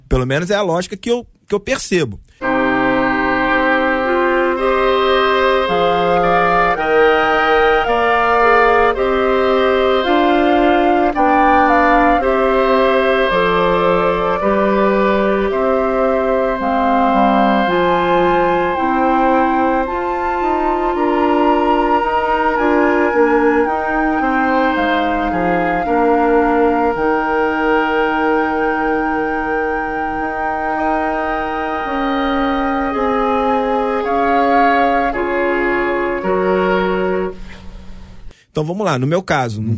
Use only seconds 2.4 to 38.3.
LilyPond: <<
  \new Staff \with { instrumentName = "flute" } { \time 4/4 \tempo 4 = 55 c''2 dis''4 f''4 | g''4 f''4 dis''4 f''4 | g''8 f''8 e''4 d''2 | e''4 f''4 gis''4 g''4 |
a''4 ais''4. gis''4 g''8~ | g''8 f''2 g''4.~ | g''1 | gis''4 f''4 cis''2 | }
  \new Staff \with { instrumentName = "oboe" } { \time 4/4 g'2 c''4. d''8 | dis''4 d''4 c''2 | d''4 c''2 b'4 | c''1~ |
c''4 ais'2. | c''4 gis'8 ais'2~ ais'8~ | ais'2 dis''2~ | dis''4 cis''4 gis'4 ais'4 | }
  \new Staff \with { instrumentName = "clarinet" } { \time 4/4 dis'4. f'8 g'4 gis'4 | ais'4. gis'8 g'4 f'4 | d'4 g'4 a'4 g'4~ | g'4 c'4 f'4 e'4 |
f'2 dis'8 f'8 d'8 dis'8~ | dis'4. d'4 dis'4.~ | dis'2 ais'2 | gis'2 f'4 fis'4 | }
  \new Staff \with { instrumentName = "bassoon" } { \time 4/4 c4 c'2 f4 | dis4 ais4 c'4 d'4 | b4 c'4 f4 g4 | c'4 gis8 g8 f4 c'4 |
f'8 dis'8 d'4 dis'8 d'8 ais8 dis'8 | c'8 gis8 f8 ais4 dis4.~ | dis4. dis'4. cis'4 | c'4 cis'4 cis4 fis4 | }
>>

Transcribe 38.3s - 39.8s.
Então vamos lá, no meu caso, não uhum.